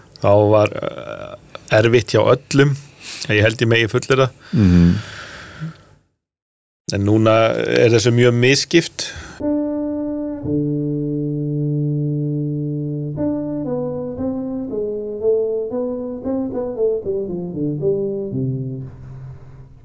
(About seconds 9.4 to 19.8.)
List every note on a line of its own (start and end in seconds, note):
9.40 10.43 D4
10.43 13.15 D3
13.17 13.65 D4
13.65 14.16 B3
14.17 14.69 C4
14.69 15.20 G#3
15.20 15.70 A3
15.70 16.22 B3
16.24 16.50 C4
16.53 16.76 B3
16.76 17.02 A3
17.04 17.28 G3
17.28 17.53 F3
17.53 17.79 D3
17.80 18.31 G3
18.31 18.83 C3